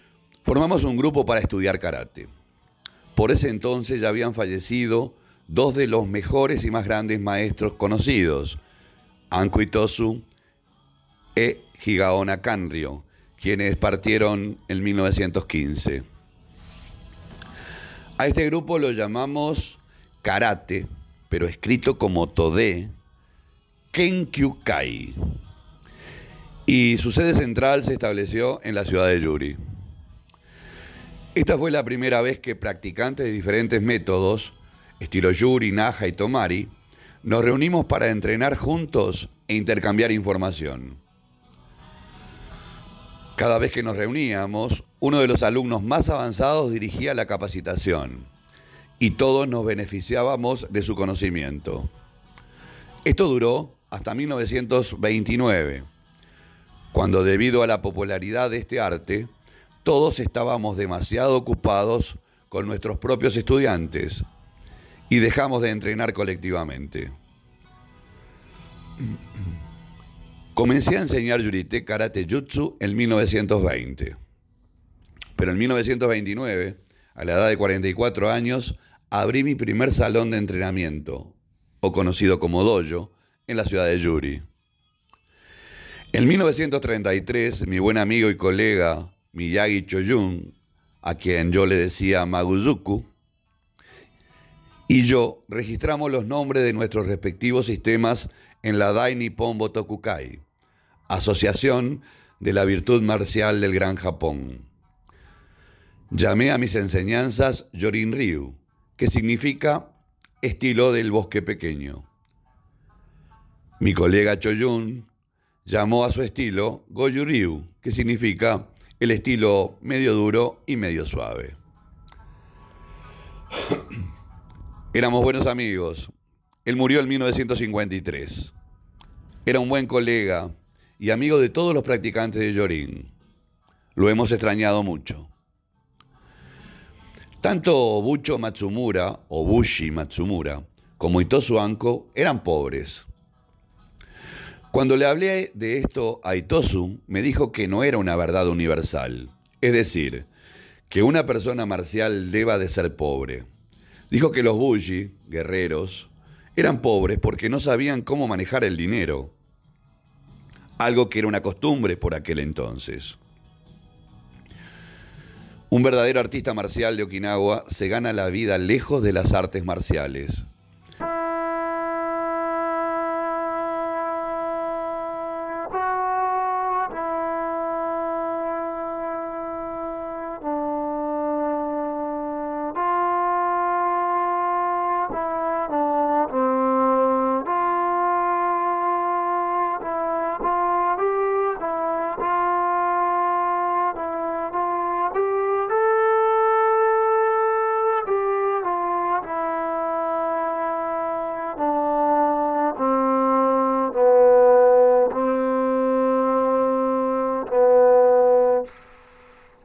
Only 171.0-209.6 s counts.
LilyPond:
\new Staff \with { instrumentName = "trombone" } { \time 4/4 \tempo 4 = 51 e'1 | fis'4 e'2. | d'2 f'2 | e'8 d'8 c'4 f'2 |
e'8 f'8 g'8 e'8 f'4. e'8 | f'8 g'8 a'2 g'8 f'8 | e'2 d'4 c'4 | b4 c'2 b4 | }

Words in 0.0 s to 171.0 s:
formamos un grupo para estudiar karate. Por ese entonces ya habían fallecido dos de los mejores y más grandes maestros conocidos, Anko Itosu e Higaona Kanryo, quienes partieron en 1915. A este grupo lo llamamos karate, pero escrito como Tode Kenkyukai. Y su sede central se estableció en la ciudad de Yuri. Esta fue la primera vez que practicantes de diferentes métodos, estilo Yuri, Naja y Tomari, nos reunimos para entrenar juntos e intercambiar información. Cada vez que nos reuníamos, uno de los alumnos más avanzados dirigía la capacitación y todos nos beneficiábamos de su conocimiento. Esto duró hasta 1929, cuando debido a la popularidad de este arte, todos estábamos demasiado ocupados con nuestros propios estudiantes y dejamos de entrenar colectivamente. Comencé a enseñar Yurite Karate Jutsu en 1920. Pero en 1929, a la edad de 44 años, abrí mi primer salón de entrenamiento, o conocido como dojo, en la ciudad de Yuri. En 1933, mi buen amigo y colega Miyagi Choyun, a quien yo le decía Maguzuku, y yo registramos los nombres de nuestros respectivos sistemas en la Dai Nippon Botokukai, Asociación de la Virtud Marcial del Gran Japón. Llamé a mis enseñanzas Yorin Ryu, que significa estilo del bosque pequeño. Mi colega Choyun llamó a su estilo Goju Ryu, que significa el estilo medio duro y medio suave. Éramos buenos amigos. Él murió en 1953. Era un buen colega y amigo de todos los practicantes de Yorin. Lo hemos extrañado mucho. Tanto Bucho Matsumura o Bushi Matsumura como Itosu Anko eran pobres. Cuando le hablé de esto a Itosu, me dijo que no era una verdad universal. Es decir, que una persona marcial deba de ser pobre. Dijo que los Bushi, guerreros, eran pobres porque no sabían cómo manejar el dinero algo que era una costumbre por aquel entonces. Un verdadero artista marcial de Okinawa se gana la vida lejos de las artes marciales.